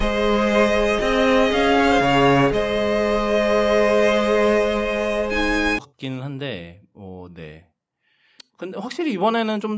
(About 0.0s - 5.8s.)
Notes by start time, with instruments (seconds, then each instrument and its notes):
0.00 cello G#3, viola G#4, violin C5 D#5
1.00 cello C4, violin D#5
1.52 cello C#4, violin F5
1.78 violin C#5
1.89 violin C5
2.00 cello C#3, violin C#5
2.52 cello G#3, violin C5 D#5
5.29 viola D#4, violin G#5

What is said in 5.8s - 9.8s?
같기는 한데 어 네. 근데 확실히 이번에는 좀